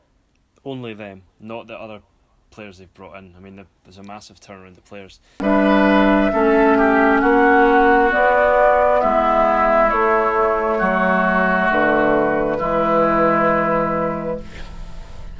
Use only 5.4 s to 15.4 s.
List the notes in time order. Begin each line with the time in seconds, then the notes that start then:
5.40 G3 D4 B4 E5
6.32 A3 C#4 A4
6.77 G4
7.19 A#3 F#4 F#5
8.10 B3 D5
9.00 G#3 E4 E5
9.89 A3 C#5
10.78 F#3 F#4
11.70 D3 B4
12.58 E3 G#3 E4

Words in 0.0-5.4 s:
Only them, not the other players they've brought in. I mean, there- there's a massive turnaround of players.